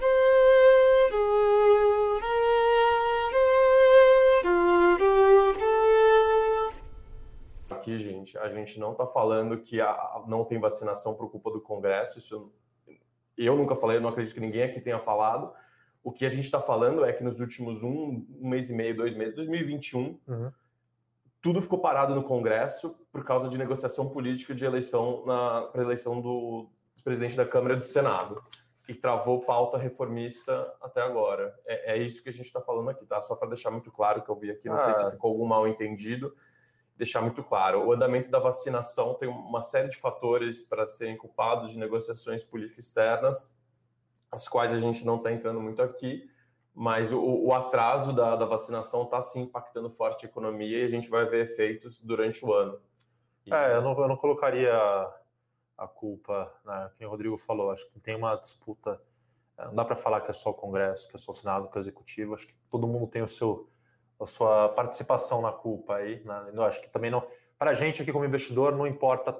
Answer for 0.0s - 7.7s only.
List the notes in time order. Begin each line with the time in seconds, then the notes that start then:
0.00 C5
1.11 G#4
2.21 A#4
3.32 C5
4.43 F4
4.99 G4
5.60 A4